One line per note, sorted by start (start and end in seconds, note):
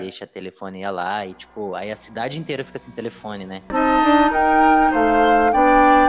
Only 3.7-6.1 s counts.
3.70 4.00 C4
3.70 5.50 D#4
3.70 4.31 D#5
3.70 4.32 A5
4.03 4.30 D4
4.30 4.90 D#4
4.30 4.91 A#4
4.30 4.93 G5
4.91 5.53 A3
4.91 5.51 C5
4.91 5.52 F5
5.51 6.08 B3
5.51 6.08 D4
5.51 6.08 D5
5.51 6.08 G5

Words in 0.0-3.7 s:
deixa a telefonia lá e, tipo, aí a cidade inteira fica sem telefone, né?